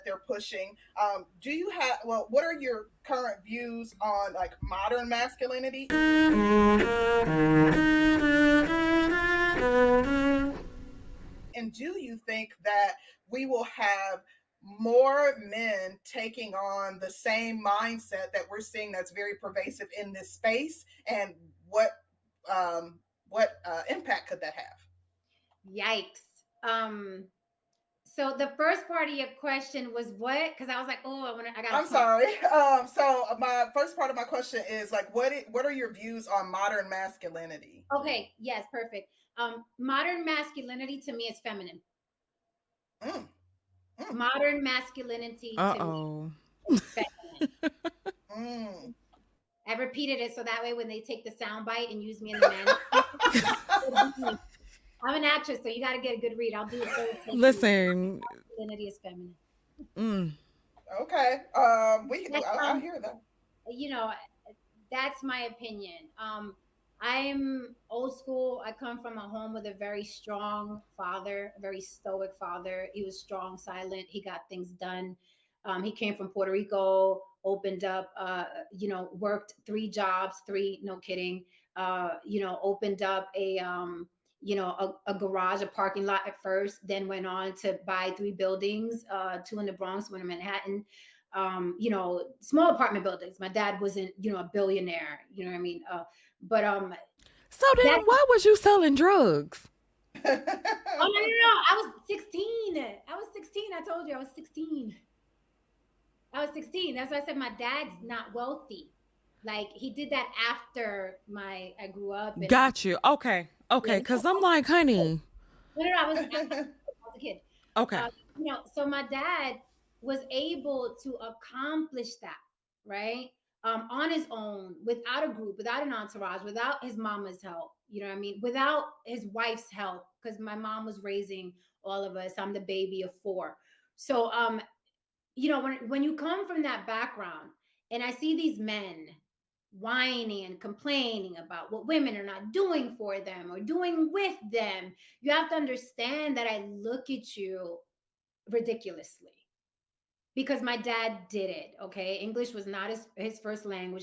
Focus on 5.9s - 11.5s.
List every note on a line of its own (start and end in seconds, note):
5.90 6.32 D#4
6.32 6.79 G#3
6.82 7.26 A#3
7.26 7.72 D#3
7.74 8.20 D#4
8.20 8.66 D4
8.67 9.10 E4
9.10 9.57 F4
9.59 10.04 B3
10.04 10.50 C#4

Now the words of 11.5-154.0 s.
And do you think that we will have more men taking on the same mindset that we're seeing that's very pervasive in this space? And what, um, what uh, impact could that have? Yikes. Um, so the first part of your question was what? Because I was like, oh, I want to. I got. I'm sorry. Um, so my first part of my question is like, what? It, what are your views on modern masculinity? Okay. Yes. Perfect. Um, modern masculinity to me is feminine. Mm. Mm. Modern masculinity. Uh oh. mm. I repeated it so that way when they take the sound bite and use me in the man. I'm an actress, so you got to get a good read. I'll do it. Listen, masculinity is feminine. Mm. Okay, um, we I, I hear that. You know, that's my opinion. Um, I'm old school. I come from a home with a very strong father, a very stoic father. He was strong, silent. He got things done. Um, he came from Puerto Rico, opened up, uh, you know, worked three jobs, three, no kidding, uh, you know, opened up a, um, you know, a, a, garage, a parking lot at first, then went on to buy three buildings, uh, two in the Bronx, one in Manhattan, um, you know, small apartment buildings. My dad wasn't, you know, a billionaire, you know what I mean? Uh, but um So then why was you selling drugs? oh no, no, no, I was 16. I was 16. I told you I was 16. I was 16. That's why I said my dad's not wealthy. Like he did that after my I grew up. Got you. Okay. Okay. Because I'm like, honey. No, no, no I was, I was a kid. Okay. Uh, you know, so my dad was able to accomplish that, right? Um, on his own, without a group, without an entourage, without his mama's help. You know what I mean? Without his wife's help, because my mom was raising all of us. I'm the baby of four. So um, you know, when when you come from that background and I see these men whining and complaining about what women are not doing for them or doing with them, you have to understand that I look at you ridiculously because my dad did it. Okay. English was not his, his first language.